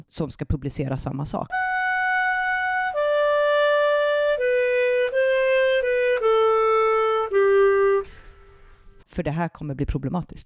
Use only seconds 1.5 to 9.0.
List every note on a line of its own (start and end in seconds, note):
1.50 2.93 F#5
2.93 4.38 D5
4.38 5.10 B4
5.11 5.82 C5
5.82 6.18 B4
6.20 7.29 A4
7.31 8.03 G4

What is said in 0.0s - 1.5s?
som ska publicera samma sak.